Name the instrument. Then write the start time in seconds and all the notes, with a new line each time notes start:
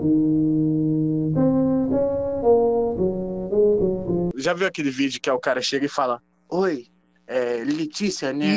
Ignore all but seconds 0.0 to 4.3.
tuba
0.00 D#3
1.35 C4
1.91 C#4
2.43 A#3
2.97 F#3
3.50 G#3
3.80 F#3
4.08 F3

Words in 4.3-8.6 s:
Já viu aquele vídeo que é o cara chega e fala: Oi, é Letícia, né?